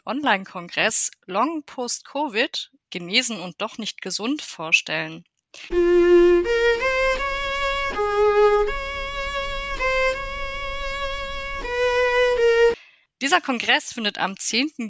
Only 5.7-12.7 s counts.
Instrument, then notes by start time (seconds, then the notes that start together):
viola
5.72 F4
6.44 A#4
6.80 C5
7.18 C#5
7.94 G#4
8.67 C#5
9.79 C5
10.14 C#5
11.63 B4
12.37 A#4